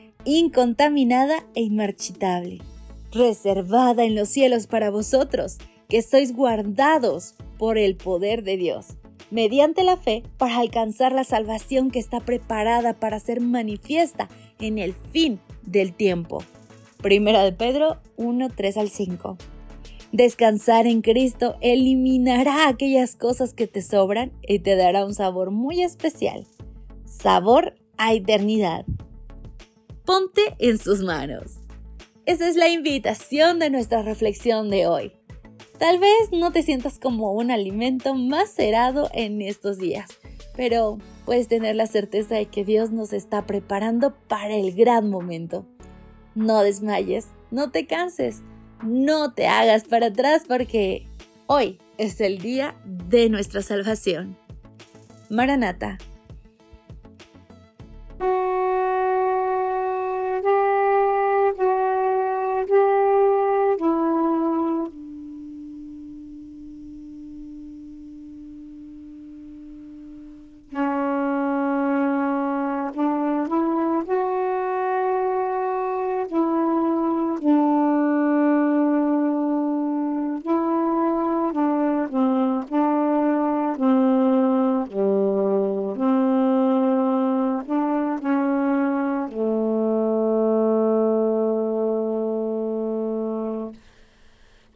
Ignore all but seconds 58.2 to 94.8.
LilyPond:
\new Staff \with { instrumentName = "saxophone" } { \time 4/4 \tempo 4 = 54 fis'2 g'4 fis'4 | g'4 e'4 d'2~ | d'2.~ d'16 cis'8.~ | cis'4~ cis'16 d'8 e'8 fis'4.~ fis'16~ |
fis'16 e'4 d'2~ d'8. | e'4 d'8 c'8 d'4 c'4 | g4 c'4. d'8 cis'4 | a1 | }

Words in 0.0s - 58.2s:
incontaminada e inmarchitable, reservada en los cielos para vosotros, que sois guardados por el poder de Dios, mediante la fe para alcanzar la salvación que está preparada para ser manifiesta en el fin del tiempo. Primera de Pedro 1, 3 al 5. Descansar en Cristo eliminará aquellas cosas que te sobran y te dará un sabor muy especial. Sabor a eternidad. Ponte en sus manos. Esa es la invitación de nuestra reflexión de hoy. Tal vez no te sientas como un alimento macerado en estos días, pero puedes tener la certeza de que Dios nos está preparando para el gran momento. No desmayes, no te canses no te hagas para atrás porque hoy es el día de nuestra salvación. Maranata.